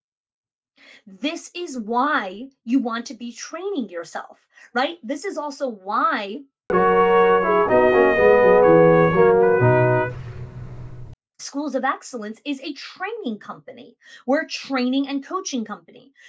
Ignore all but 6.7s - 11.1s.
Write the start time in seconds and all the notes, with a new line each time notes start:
6.70 F#3 F#4 A#4 C#5
7.42 E4 G#4
7.67 B3 D#4 F#4 D#5
7.93 A#3 C#4
8.15 G#3 B3 G#4
8.42 F#3
8.62 E3 C#5
9.12 F#3 A#3 F#4
9.41 B4
9.60 B2 D#4